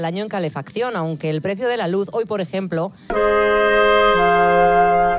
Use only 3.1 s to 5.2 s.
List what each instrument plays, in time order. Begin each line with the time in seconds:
3.10 bassoon G#3, clarinet G#4, oboe C5, flute D#5
4.13 bassoon F3, flute F5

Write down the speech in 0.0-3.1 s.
al año en calefacción, aunque el precio de la luz hoy, por ejemplo,